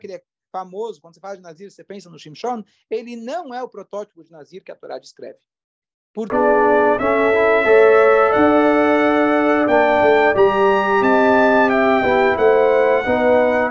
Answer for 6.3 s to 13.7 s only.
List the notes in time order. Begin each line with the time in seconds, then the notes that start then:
6.30 B3 D4 G#4 D5
6.98 C#4 A4 E5
7.33 E4
7.65 A3 A4 C#5
8.30 D4 D5 F#5
9.67 A#3 D4 G5
10.01 A3
10.34 G3 G4 A#5
11.01 C4 D#5 A5
11.69 E5 G5
12.02 B3 E4 G4
12.36 A3 C5 F#5
13.05 B3 D#4 B4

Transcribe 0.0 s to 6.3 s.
que ele é famoso, quando você fala de Nazir, você pensa no Shimshon, ele não é o protótipo de Nazir que a Torá descreve. Por